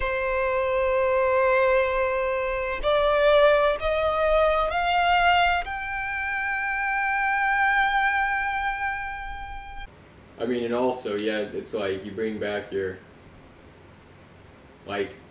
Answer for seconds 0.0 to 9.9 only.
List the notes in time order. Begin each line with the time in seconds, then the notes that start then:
0.00 C5
2.82 D5
3.80 D#5
4.70 F5
5.65 G5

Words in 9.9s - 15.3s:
I mean, and also, yeah, it's like you bring back your. Like